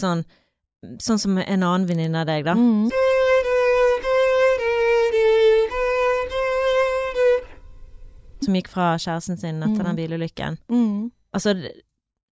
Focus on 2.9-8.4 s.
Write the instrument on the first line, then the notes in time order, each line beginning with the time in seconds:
violin
2.90 C5
3.43 B4
4.02 C5
4.57 A#4
5.11 A4
5.70 B4
6.30 C5
7.13 B4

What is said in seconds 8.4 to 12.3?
som gikk fra kjæresten sin etter Mm. den bilulykken. mm. Altså,